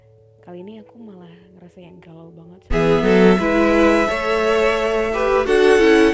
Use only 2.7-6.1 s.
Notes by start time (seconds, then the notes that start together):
2.70 E3 B3 G#4 E5
3.02 F#3 A4
3.38 G#3 E4 B4
4.06 A3 A4 C#5
5.13 G4 B4
5.45 D4 F#4 A4 F#5
5.77 C#4 E4